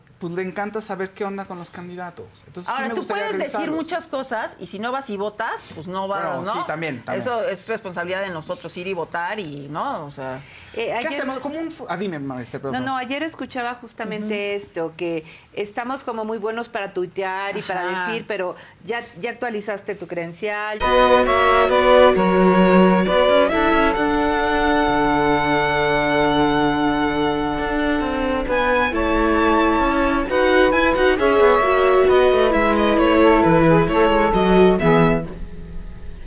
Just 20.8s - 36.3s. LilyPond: <<
  \new Staff \with { instrumentName = "violin" } { \time 4/4 \tempo 4 = 133 dis''4 e''4 d''4 cis''4~ | cis''4 d''4 e''4 fis''4~ | fis''1~ | fis''1~ |
fis''4 gis''4 a''2~ | a''4 fis''4 gis''8 fis''8 e''4~ | e''4 dis''4 e''8 dis''8 cis''4 | b'4 cis''4 dis''4 e''4 | }
  \new Staff \with { instrumentName = "saxophone" } { \time 4/4 b'4 cis''4 b'4 ais'4~ | ais'4 b'4 a'2~ | a'1~ | a'1~ |
a'4 b'4 cis''2~ | cis''4 b'2 cis''4~ | cis''4 b'2~ b'8 a'8~ | a'8 gis'8 a'2 gis'4 | }
  \new Staff \with { instrumentName = "viola" } { \time 4/4 fis'1~ | fis'2 e'4 d'4~ | d'1~ | d'1~ |
d'2 e'2~ | e'4 fis'4 e'8 fis'8 gis'4 | fis'2 e'2~ | e'2 fis'4 b4 | }
  \new Staff \with { instrumentName = "cello" } { \time 4/4 b4 ais4 b4 fis4~ | fis4 b8 cis'8 d'8 cis'8 d'4~ | d'4 d2.~ | d2. d'4 |
c'4 b4 a2 | cis'4 dis'4 e'8 dis'8 cis'8 b8 | ais4 b8 a8 gis4 a4 | e4 a8 gis8 fis4 e4 | }
>>